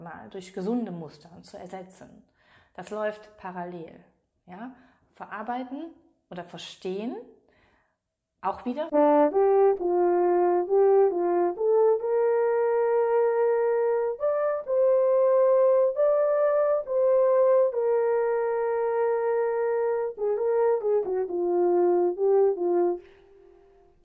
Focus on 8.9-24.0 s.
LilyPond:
\new Staff \with { instrumentName = "horn" } { \time 4/4 \tempo 4 = 136 d'4 g'4 f'2 | g'4 f'4 a'4 ais'4~ | ais'1 | d''4 c''2. |
d''2 c''2 | ais'1~ | ais'4. gis'8 ais'4 gis'8 fis'8 | f'2 g'4 f'4 | }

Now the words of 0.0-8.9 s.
mal, durch gesunde Muster zu ersetzen. Das läuft parallel. Ja? Verarbeiten oder verstehen, auch wieder